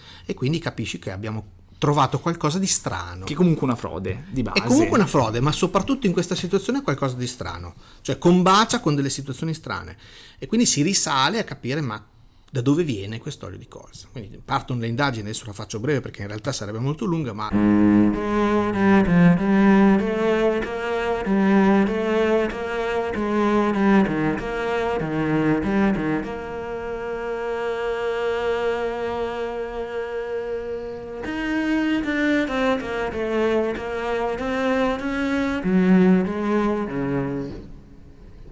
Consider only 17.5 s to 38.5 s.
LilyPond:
\new Staff \with { instrumentName = "cello" } { \time 4/4 \tempo 4 = 96 gis,4 gis4 g8 f8 g4 | a4 ais4 g4 a4 | ais4 gis4 g8 dis8 ais4 | dis4 g8 dis8 ais2~ |
ais1~ | ais2 dis'4~ dis'16 d'8. | c'8 ais8 a4 ais4 c'4 | cis'4 fis4 gis4 cis4 | }